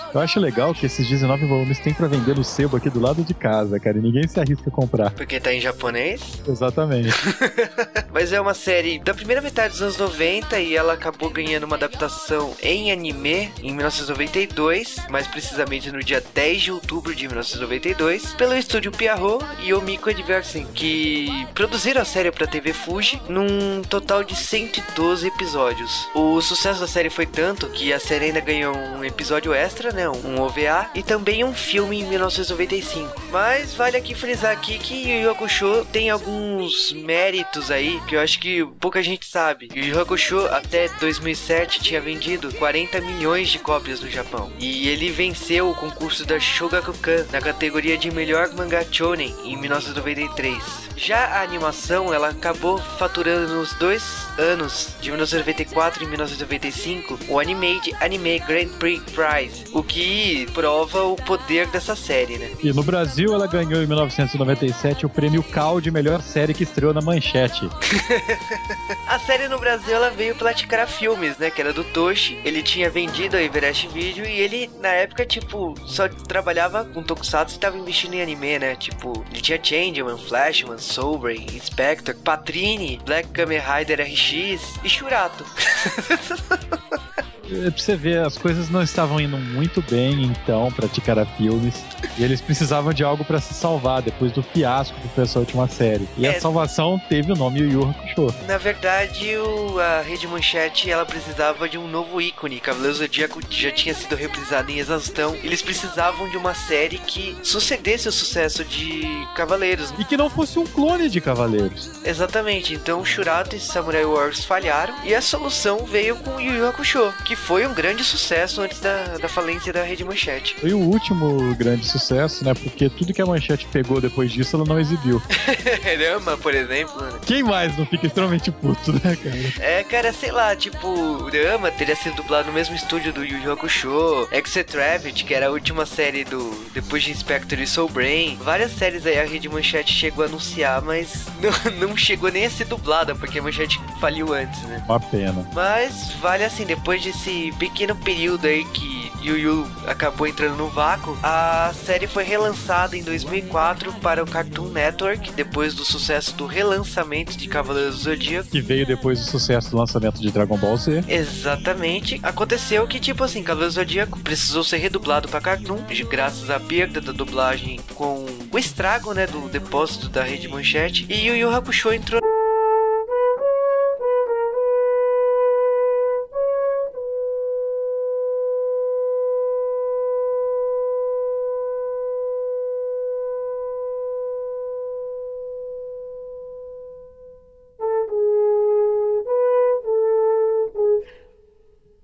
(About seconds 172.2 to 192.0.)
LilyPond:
\new Staff \with { instrumentName = "horn" } { \time 4/4 \tempo 4 = 102 a'4. b'8 cis''4 b'8 ais'8 | b'2. cis''4 | b'1~ | b'1~ |
b'1~ | b'1~ | b'2~ b'8 a'8 gis'4~ | gis'4 b'4 a'4. gis'8 | }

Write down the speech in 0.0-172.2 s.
Eu acho legal que esses 19 volumes tem pra vender no sebo aqui do lado de casa, cara, e ninguém se arrisca a comprar. Porque tá em japonês. Exatamente. Mas é uma série da primeira metade dos anos 90 e ela acabou ganhando uma adaptação em anime em 1992, mais precisamente no dia 10 de outubro de 1992, pelo estúdio Pierrot e Omiko Adversing, que produziram a série pra TV Fuji num total de 112 episódios. O sucesso da série foi tanto que a série ainda ganhou um episódio extra, né, um OVA, e também um filme em 1995. Mas vale aqui frisar aqui que Yu Yu Hakusho tem alguns méritos aí que eu acho que pouca gente sabe. Yu Yu Hakusho até 2007 tinha vendido 40 milhões de cópias no Japão. E ele venceu o concurso da Shogakukan na categoria de melhor mangá shonen em 1993. Já a animação, ela acabou faturando nos dois anos, de 1994 e 1995, o Animate Anime Grand Prix Prize, o que prova o poder dessa série, né? E no Brasil ela ganhou em 1997 o prêmio CAL de melhor série que estreou na manchete. A série no Brasil ela veio pela Tikara Filmes, né? Que era do Toshi. Ele tinha vendido a Everest Video e ele, na época, tipo, só trabalhava com Tokusatsu e tava investindo em anime, né? Tipo, ele tinha Changeman, Flashman, Soulbrain, Inspector, Patrini, Black Kamen Rider RX e Shurato. É, Pra você ver, as coisas não estavam indo muito bem então pra Ticara Filmes. E eles precisavam de algo pra se salvar depois do fiasco que foi essa última série. E É. a salvação teve o nome Yu Yu Hakusho. Na verdade, o, a Rede Manchete ela precisava de um novo ícone. Cavaleiro Zodíaco já tinha sido reprisado em exaustão. Eles precisavam de uma série que sucedesse o sucesso de Cavaleiros. E que não fosse um clone de Cavaleiros. Exatamente, então Shurato e Samurai Wars falharam e a solução veio com Yu Yu Hakusho, que foi um grande sucesso antes da, da falência da Rede Manchete. Foi o último grande sucesso, né? Porque tudo que a manchete pegou depois disso ela não exibiu. Rama, por exemplo. né? Quem mais não fica extremamente puto, né, cara? É, cara, sei lá, tipo, Rama teria sido dublado no mesmo estúdio do Yu Yu Hakusho, Exit Rabbit, que era a última série do depois de Inspector e Soul Brain. Várias séries aí a Rede Manchete chegou a anunciar, mas não, não chegou nem a ser dublada, porque a Manchete faliu antes, né? Uma pena. Mas vale assim, depois desse pequeno período aí que Yu Yu acabou entrando no vácuo, a série foi relançada em 2004 para o Cartoon Network, depois do sucesso do relançamento de Cavaleiros do Zodíaco. Que veio depois do sucesso do lançamento de Dragon Ball Z. Exatamente. Aconteceu que, tipo assim, Cavaleiros do Zodíaco precisou ser redublado para Cartoon, graças à perda da dublagem com o estrago, né, do depósito da Rede Manchete. E Yu Yu Hakusho entrou